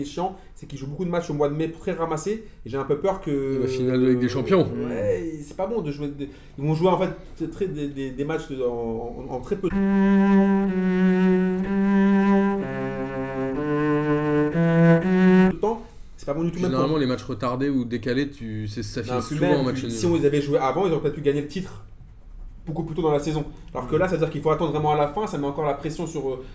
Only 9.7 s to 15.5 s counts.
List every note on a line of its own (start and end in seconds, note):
9.71 10.67 G3
10.67 11.64 F#3
11.66 12.61 G3
12.61 13.55 C3
13.55 14.52 D3
14.53 15.02 E3
15.02 15.51 F#3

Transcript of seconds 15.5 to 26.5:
de temps. C'est pas bon du tout. Même Généralement, les matchs retardés ou décalés, tu... c'est- ça pour- finit souvent en match nul. Si on les avait joués avant, ils auraient peut-être pu gagner le titre beaucoup plus tôt dans la saison. Alors que là, ça veut dire qu'il faut attendre vraiment à la fin. Ça met encore la pression sur. eux.